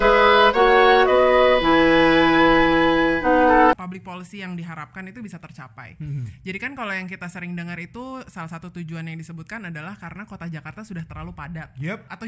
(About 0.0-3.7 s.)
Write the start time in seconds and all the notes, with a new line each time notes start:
0.00 G#3 G#4 B4 E5
0.53 A#3 F#4 C#5 F#5
1.05 B3 B4 D#5
1.60 E3 E4 G#5
3.21 B3 D#4 F#5
3.48 A4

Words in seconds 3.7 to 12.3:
public policy yang diharapkan itu bisa tercapai. Hmm. Jadi kan kalau yang kita sering dengar itu salah satu tujuan yang disebutkan adalah karena kota Jakarta sudah terlalu padat. Yep. Atau